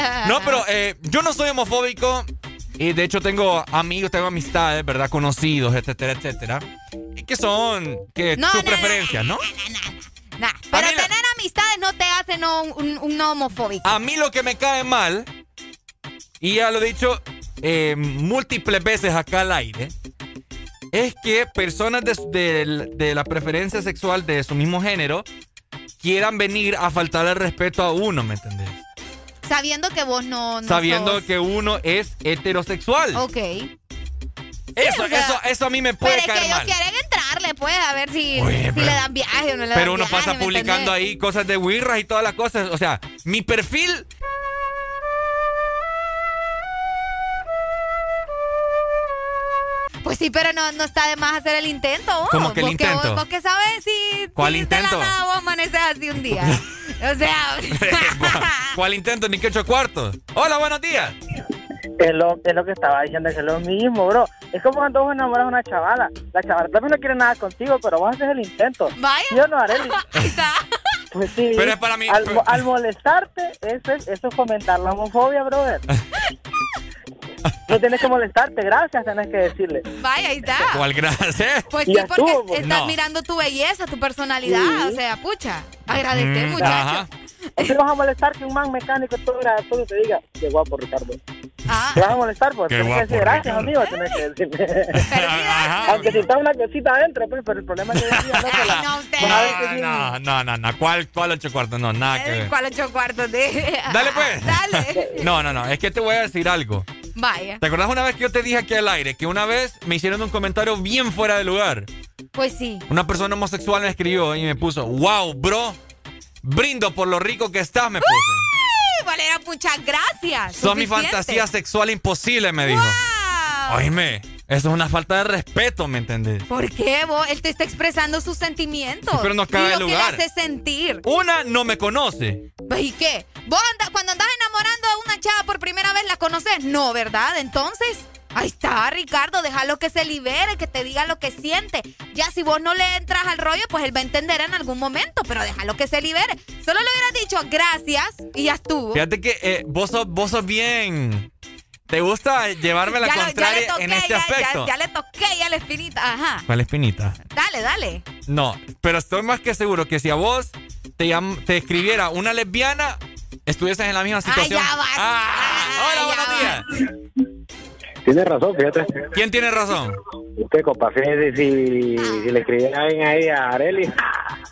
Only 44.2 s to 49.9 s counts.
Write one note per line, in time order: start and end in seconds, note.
44.21 45.01 C#5
45.01 45.80 D5
45.80 46.61 E5
46.62 47.43 F#5
47.45 48.26 E5
48.27 49.07 D5
49.07 49.88 C#5